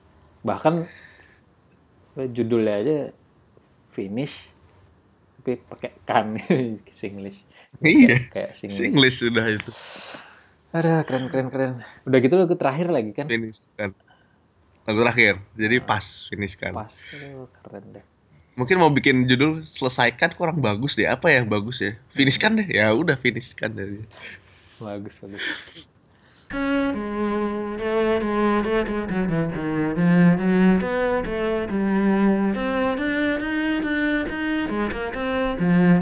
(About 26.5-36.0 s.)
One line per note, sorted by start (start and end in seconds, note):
26.52 26.94 C#4
26.94 27.78 G#3
27.78 28.21 A3
28.21 28.64 G#3
28.64 28.86 A3
28.87 29.08 G#3
29.09 29.28 F#3
29.28 29.50 E3
29.55 29.96 D#3
29.96 30.38 F3
30.38 30.80 F#3
30.80 31.24 B3
31.25 31.68 A3
31.69 32.54 G3
32.54 32.97 C4
32.97 33.39 D4
33.39 33.82 D#4
33.82 34.26 D4
34.29 34.69 D#4
34.69 34.91 G#3
34.91 35.13 A#3
35.14 35.57 C4
35.59 36.01 F3